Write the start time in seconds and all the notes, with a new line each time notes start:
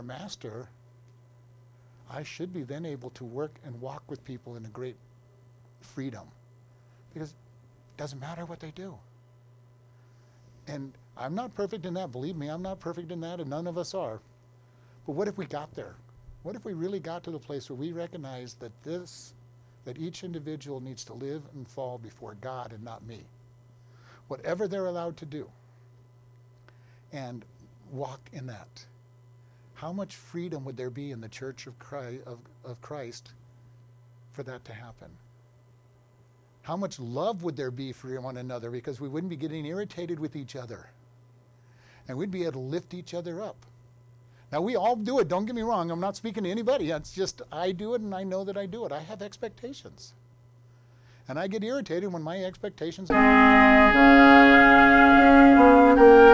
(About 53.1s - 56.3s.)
53.10 G#3 C4 G#4 D#5
53.92 C#3 C#4 F5
55.16 C#4
55.56 B3
55.95 A#3 A#4 G5